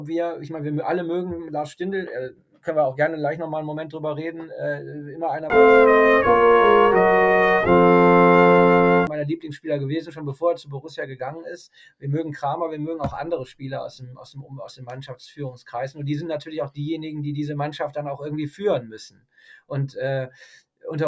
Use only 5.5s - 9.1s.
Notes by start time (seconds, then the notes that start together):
5.50 A3 C4 C5 F5
5.86 D#5
6.22 A#3 F4 A#4 C#5
6.61 G#3
6.91 F#3 F#4 D#5
7.64 F3 C4 A4 F5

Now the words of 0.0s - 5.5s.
ob wir, ich meine, wir alle mögen Lars Stindl, äh, können wir auch gerne gleich nochmal einen Moment drüber reden. Äh, immer einer